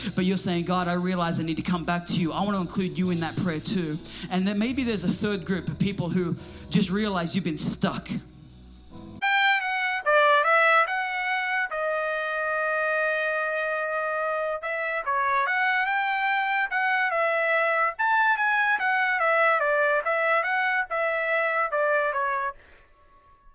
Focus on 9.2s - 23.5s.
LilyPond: \new Staff \with { instrumentName = "trumpet" } { \time 4/4 \tempo 4 = 144 g''4 fis''4 d''4 e''4 | fis''2 dis''2~ | dis''1~ | dis''4 e''4 cis''4 fis''4 |
g''2 fis''4 e''4~ | e''4 a''4 gis''4 fis''4 | e''4 d''4 e''4 fis''4 | e''2 d''4 cis''4 | }